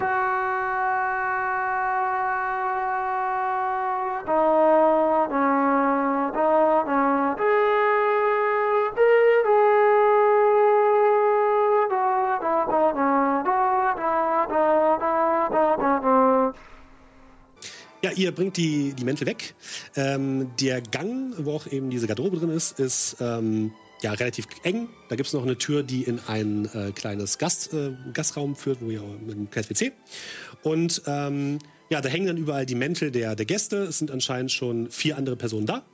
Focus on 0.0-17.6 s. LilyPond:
\new Staff \with { instrumentName = "trombone" } { \time 4/4 \tempo 4 = 116 fis'1~ | fis'1~ | fis'16 dis'2 cis'4.~ cis'16~ | cis'16 dis'4 cis'4 gis'4.~ gis'16~ |
gis'4~ gis'16 ais'4 gis'4.~ gis'16~ | gis'2. fis'4 | e'8 dis'8 cis'4 fis'4 e'4 | dis'4 e'4 dis'8 cis'8 c'4 | }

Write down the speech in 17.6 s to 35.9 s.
Ja, ihr bringt die, die Mäntel weg. Ähm, der Gang, wo auch eben diese Garderobe drin ist, ist ähm, ja relativ eng. Da gibt's noch eine Tür, die in ein äh, kleines Gast, äh, Gastraum führt, wo ihr mit einem kleines WC. Und ähm, ja, da hängen dann überall die Mäntel der, der Gäste. Es sind anscheinend schon vier andere Personen da.